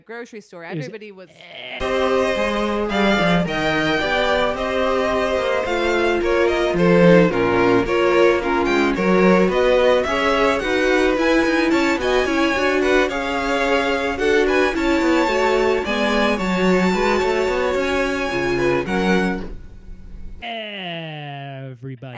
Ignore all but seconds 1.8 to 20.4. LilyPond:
<<
  \new Staff \with { instrumentName = "violin" } { \time 4/4 \tempo 4 = 109 dis''2 f''4 g''4~ | g''4 dis''2 f''4 | cis''8 dis''8 c''4 ais'4 cis''4 | ais'8 g''8 cis''4 dis''4 e''4 |
fis''4 gis''4 a''8 gis''4. | fis''8 f''2 fis''8 gis''8 a''8~ | a''4. gis''4 a''4.~ | a''4 gis''2 fis''4 | }
  \new Staff \with { instrumentName = "violin" } { \time 4/4 c''2 d''4 dis''4 | d''4 c''2. | ais'4 a'4 f'4 ais'4 | f'4 ais'4 b'4 cis''4 |
b'2 cis''8 dis''8 cis''4 | b'8 cis''2 a'8 b'8 cis''8~ | cis''4. d''4 cis''4 b'8 | cis''2~ cis''8 b'8 ais'4 | }
  \new Staff \with { instrumentName = "viola" } { \time 4/4 g'4 gis'2 ais'4 | g'2. f'4~ | f'4. dis'8 cis'4 f'4 | cis'4 fis'2 gis'4 |
fis'4 e'4. fis'8 e'8 fis'8~ | fis'8 gis'2 fis'4 e'8~ | e'8 fis'4 b4 fis'4.~ | fis'2 f'4 cis'4 | }
  \new Staff \with { instrumentName = "cello" } { \time 4/4 c'4 gis4 g8 f8 dis4 | b4 c'4. ais8 a4 | ais4 f4 ais,4 ais4~ | ais8 gis8 fis4 b4 cis'4 |
dis'4 e'8 dis'8 cis'8 b8 cis'8 d'8~ | d'8 cis'2 d'4 cis'8 | b8 a4 gis4 fis4 gis8 | a8 b8 cis'4 cis4 fis4 | }
>>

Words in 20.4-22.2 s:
everybody.